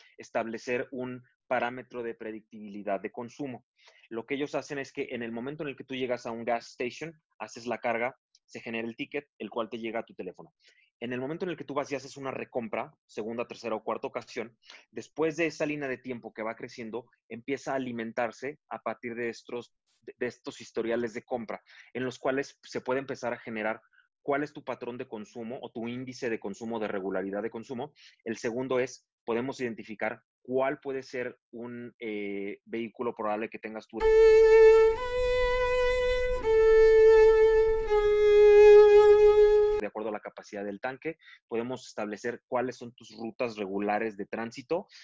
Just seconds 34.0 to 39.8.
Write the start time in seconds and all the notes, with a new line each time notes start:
34.00 A4
34.96 B4
36.42 A4
37.87 G#4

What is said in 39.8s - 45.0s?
de acuerdo a la capacidad del tanque. Podemos establecer cuáles son tus rutas regulares de tránsito.